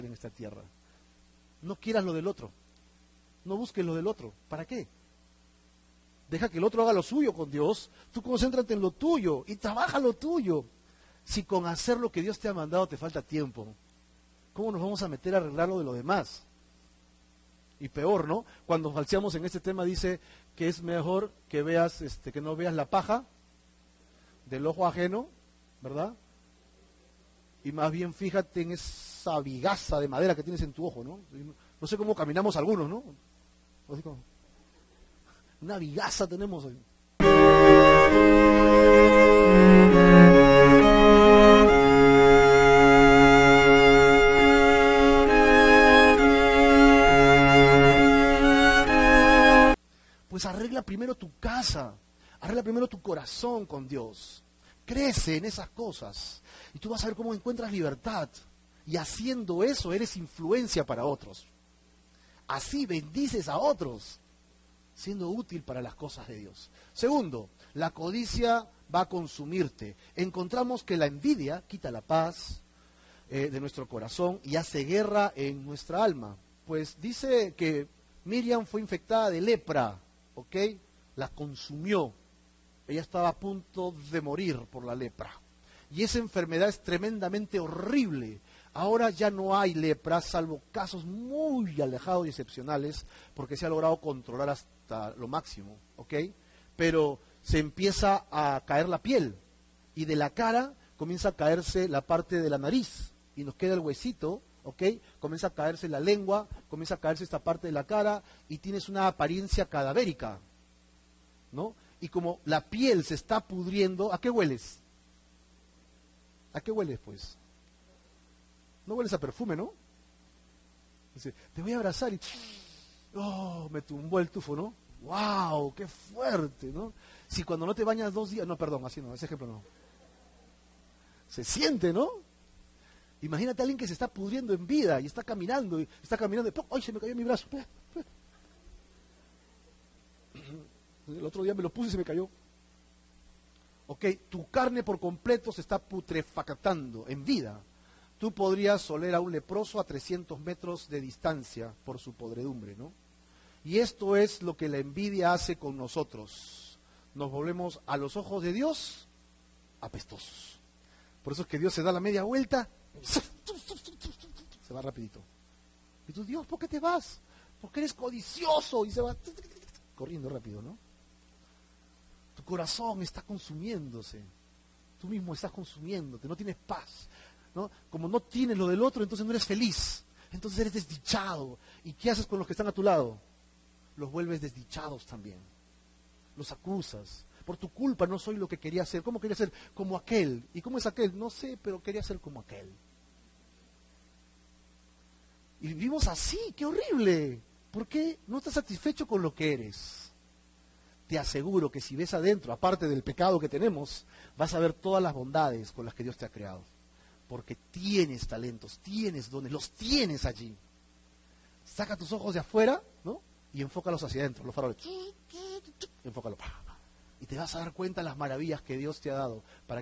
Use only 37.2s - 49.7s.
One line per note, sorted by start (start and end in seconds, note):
37.20 38.10 D#3
37.20 39.89 D#4
37.20 38.10 G4
37.20 38.10 C#5
38.10 39.45 G#3
38.10 49.74 G#4
38.10 39.90 C5
39.45 39.89 F#3
39.89 40.33 F3
39.89 41.22 C#4
39.89 40.81 C#5
40.33 40.78 C#3
40.80 41.68 G#3
40.80 41.68 D#5
41.22 41.67 C4
41.68 44.37 C#3
41.68 45.26 C#4
41.68 45.26 F5
44.40 45.27 C#4
45.26 46.16 C4
45.26 46.16 D#4
45.26 46.17 G#5
46.17 47.07 C#4
46.17 48.87 C#4
46.17 48.41 F5
47.09 47.97 C#3
47.97 48.86 C#4
48.41 48.86 F#5
48.87 49.74 C4
48.87 49.74 D#4
48.87 49.74 G#5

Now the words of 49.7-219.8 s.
Pues arregla primero tu casa, arregla primero tu corazón con Dios. Crece en esas cosas y tú vas a ver cómo encuentras libertad. Y haciendo eso eres influencia para otros. Así bendices a otros, siendo útil para las cosas de Dios. Segundo, la codicia va a consumirte. Encontramos que la envidia quita la paz eh, de nuestro corazón y hace guerra en nuestra alma. Pues dice que Miriam fue infectada de lepra, ¿ok? La consumió. Ella estaba a punto de morir por la lepra. Y esa enfermedad es tremendamente horrible. Ahora ya no hay lepra, salvo casos muy alejados y excepcionales, porque se ha logrado controlar hasta lo máximo, ¿ok? Pero se empieza a caer la piel y de la cara comienza a caerse la parte de la nariz y nos queda el huesito ¿ok? Comienza a caerse la lengua, comienza a caerse esta parte de la cara y tienes una apariencia cadavérica, ¿no? Y como la piel se está pudriendo, ¿a qué hueles? ¿A qué hueles, pues? No hueles a perfume, ¿no? Dice, te voy a abrazar y... ¡Oh! Me tumbó el tufo, ¿no? ¡Wow! ¡Qué fuerte, ¿no? Si cuando no te bañas dos días... No, perdón, así no, ese ejemplo no. Se siente, ¿no? Imagínate a alguien que se está pudriendo en vida y está caminando, y está caminando, y ¡ay, se me cayó mi brazo! El otro día me lo puse y se me cayó. Ok, tu carne por completo se está putrefactando en vida. Tú podrías oler a un leproso a 300 metros de distancia por su podredumbre, ¿no? Y esto es lo que la envidia hace con nosotros. Nos volvemos a los ojos de Dios apestosos. Por eso es que Dios se da la media vuelta se va rapidito. Y tú, Dios, ¿por qué te vas? Porque eres codicioso y se va corriendo rápido, ¿no? Tu corazón está consumiéndose. Tú mismo estás consumiéndote, no tienes paz. Como no tienes lo del otro, entonces no eres feliz. Entonces eres desdichado. ¿Y qué haces con los que están a tu lado? Los vuelves desdichados también. Los acusas. Por tu culpa no soy lo que quería ser. ¿Cómo quería ser? Como aquel. ¿Y cómo es aquel? No sé, pero quería ser como aquel. Y vivimos así, qué horrible. ¿Por qué no estás satisfecho con lo que eres? Te aseguro que si ves adentro, aparte del pecado que tenemos, vas a ver todas las bondades con las que Dios te ha creado. Porque tienes talentos, tienes dones, los tienes allí. Saca tus ojos de afuera, ¿no? Y enfócalos hacia adentro, los faroles. Enfócalo. Y te vas a dar cuenta de las maravillas que Dios te ha dado para